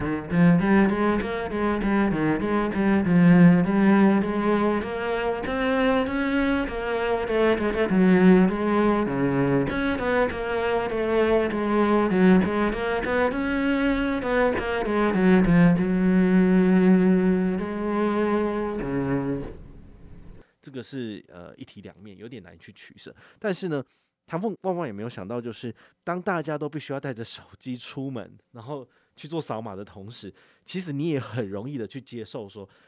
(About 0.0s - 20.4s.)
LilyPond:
\new Staff \with { instrumentName = "cello" } { \time 4/4 \tempo 4 = 99 dis8 f8 g8 gis8 ais8 gis8 g8 dis8 | gis8 g8 f4 g4 gis4 | ais4 c'4 cis'4 ais4 | a8 gis16 a16 fis4 gis4 cis4 |
cis'8 b8 ais4 a4 gis4 | fis8 gis8 ais8 b8 cis'4. b8 | ais8 gis8 fis8 f8 fis2~ | fis4 gis2 cis4 | }